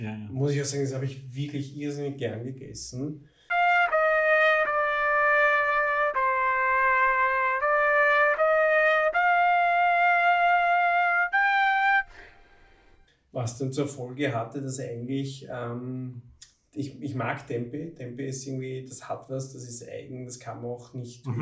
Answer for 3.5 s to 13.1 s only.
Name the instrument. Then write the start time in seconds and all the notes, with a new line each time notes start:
trumpet
3.50 F5
3.91 D#5
4.65 D5
6.14 C5
7.61 D5
8.37 D#5
9.13 F5
11.31 G5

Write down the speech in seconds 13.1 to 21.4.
was dann zur Folge hatte, dass eigentlich, ähm, ich, ich mag Tempe. Tempe ist irgendwie, das hat was, das ist eigen, das kann man auch nicht mhm.